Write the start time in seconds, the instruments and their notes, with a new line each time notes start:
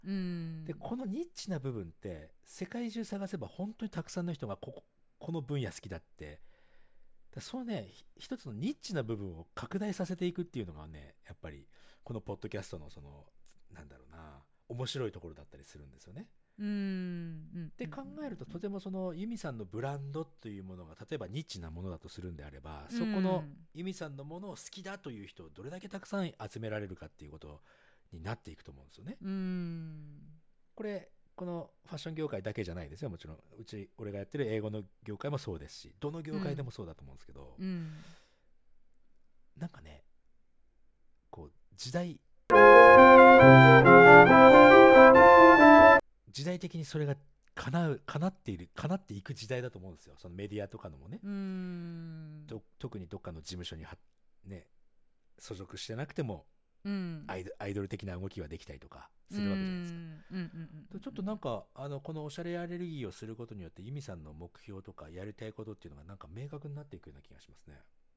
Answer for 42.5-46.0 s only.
42.50 tuba G#3, trombone F4, horn C5, trumpet G#5
42.72 tuba A#3
42.95 tuba C4, trumpet G5
43.17 trumpet F5
43.37 tuba C3, trombone E4, trumpet G5
43.64 horn A#4
43.83 tuba F3, trombone C4, horn G#4, trumpet F5
44.04 trombone D4
44.25 tuba C4, trombone E4, horn C5, trumpet G5
44.49 tuba D4, trombone F4
44.70 tuba E4, trombone G4
44.93 tuba C4, trombone E4
45.13 trombone F4, tuba F4, trumpet A5
45.36 tuba E4
45.56 tuba D4, trombone E4, horn E5
45.79 tuba C#4